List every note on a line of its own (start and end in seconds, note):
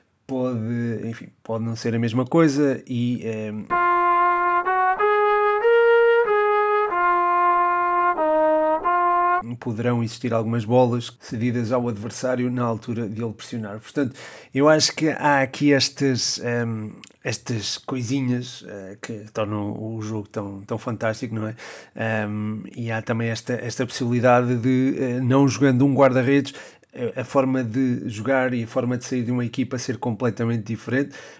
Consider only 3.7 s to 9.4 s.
3.70 4.65 F4
4.65 4.97 F#4
4.99 5.61 G#4
5.61 6.25 A#4
6.25 6.89 G#4
6.90 8.16 F4
8.16 8.80 D#4
8.84 9.41 F4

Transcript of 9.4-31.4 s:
poderão existir algumas bolas cedidas ao adversário na altura de ele pressionar. Portanto, eu acho que há aqui estas, eh, estas coisinhas eh, que tornam o jogo tão, tão fantástico, não é? Um, e há também esta, esta possibilidade de, eh, não jogando um guarda-redes, a forma de jogar e a forma de sair de uma equipa ser completamente diferente.